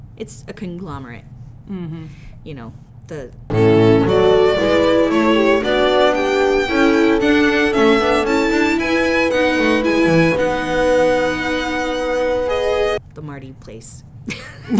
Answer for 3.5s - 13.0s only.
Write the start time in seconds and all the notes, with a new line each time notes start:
3.50 A2 C#4 E4 A4
4.03 F#3 F#4 A4 D5
4.57 G#3 E4 B4
5.09 A3 A4 C#5
5.35 G4
5.60 B3 D4 F#4 D5
6.14 G4 G5
6.68 C#4 E4 A4
7.20 D4 F#5
7.72 A3 C#4 E5
7.99 B3 D4
8.23 C#4 E4 A5
8.51 D4
8.77 E4 B4 G#5
9.30 B3 D#4 F#5
9.58 A3
9.82 G#3 E4 G#5
10.05 E3
10.34 B3 D#4 F#5
12.47 G#4 D#5